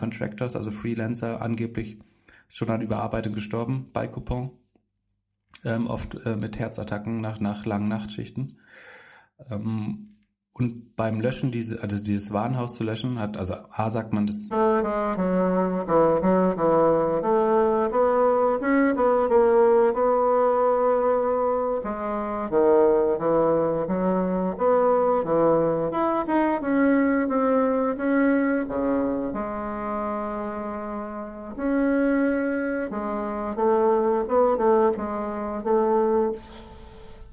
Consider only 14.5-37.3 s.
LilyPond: \new Staff \with { instrumentName = "bassoon" } { \time 4/4 \tempo 4 = 88 a8 gis8 fis4 e8 fis8 e4 | a4 b4 cis'8 b8 ais4 | b2~ b8. gis4 dis16~ | dis8. e4 fis4 b4 e16~ |
e8. e'8 dis'8 cis'4 c'4 cis'16~ | cis'8. cis4 gis2~ gis16~ | gis4 cis'2 gis4 | a4 b8 a8 gis4 a4 | }